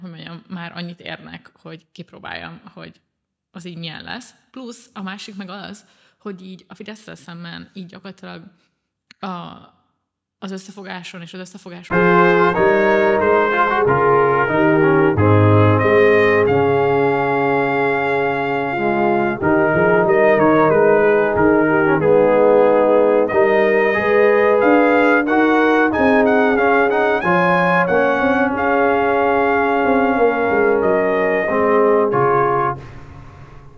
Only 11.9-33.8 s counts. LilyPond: <<
  \new Staff \with { instrumentName = "trumpet" } { \time 4/4 \tempo 4 = 92 c''4 cis''4 c''4 ais'4~ | ais'4 gis'4 dis''4 f''4~ | f''2.~ f''8 ais'8~ | ais'8 dis''8 cis''8 b'4 ais'4 gis'8~ |
gis'4. dis''2 f''8~ | f''8 fis''4 gis''8 fis''8 f''8 fis''8 gis''8~ | gis''8 fis''4 f''2~ f''8~ | f''4 dis''2 cis''4 | }
  \new Staff \with { instrumentName = "horn" } { \time 4/4 gis'4 ais'4. gis'4. | g'4 dis'4 gis'2~ | gis'2~ gis'8 f'4 g'8 | gis'8 ais'4. gis'4 g'8 dis'8~ |
dis'4. ais'4 b'4.~ | b'8 ais'4 gis'2 cis''8~ | cis''4. gis'2~ gis'8 | ais'2 gis'2 | }
  \new Staff \with { instrumentName = "trombone" } { \time 4/4 f'4 dis'4. f'16 fis'16 f'4 | dis'8 cis'8 c'2 cis'4~ | cis'2~ cis'8 gis4 dis'8~ | dis'2.~ dis'16 cis'16 b8~ |
b4. dis'4 gis'4.~ | gis'8 fis'4 dis'4 cis'8 dis'8 f'8~ | f'8 cis'2.~ cis'8~ | cis'2 c'4 f'4 | }
  \new Staff \with { instrumentName = "tuba" } { \time 4/4 f4 g4 gis4 cis4 | dis4 gis,4 gis4 cis4~ | cis2.~ cis8 dis8 | f8 g8 dis8 gis4 dis4 gis8~ |
gis4. g4 gis4 d'8~ | d'8 dis'4 c'4 cis'4 f8~ | f8 ais8 c'8 cis'2 c'8 | ais8 gis8 fis4 gis4 cis4 | }
>>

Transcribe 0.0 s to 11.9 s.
hogy mondjam, már annyit érnek, hogy kipróbáljam, hogy az így milyen lesz. Plusz a másik meg az, hogy így a fidesz szemben így gyakorlatilag a, az összefogáson és az összefogás